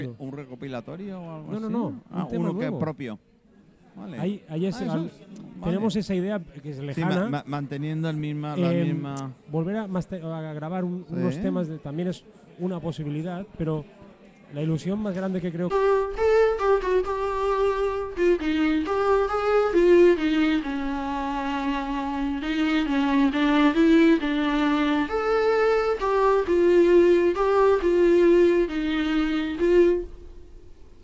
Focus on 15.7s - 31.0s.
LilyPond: \new Staff \with { instrumentName = "viola" } { \time 4/4 \tempo 4 = 134 g'4 a'4 g'8 fis'8 g'4~ | g'4. f'8 dis'4 g'4 | gis'4 f'4 dis'4 cis'4~ | cis'2. dis'4 |
cis'4 d'4 e'4 d'4~ | d'4 a'2 g'4 | f'2 g'4 f'4~ | f'4 dis'2 f'4 | }